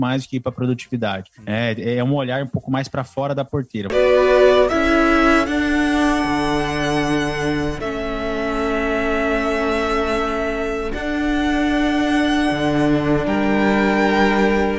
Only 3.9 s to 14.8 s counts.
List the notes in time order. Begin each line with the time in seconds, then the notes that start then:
3.90 B3 F#4 B4 D5
4.68 C#4 E4 A4 E5
5.46 D4 F#5
6.24 D3
7.79 A3 C#4 E5
10.92 D4 F#5
12.51 D3
13.26 G3 A#4 G5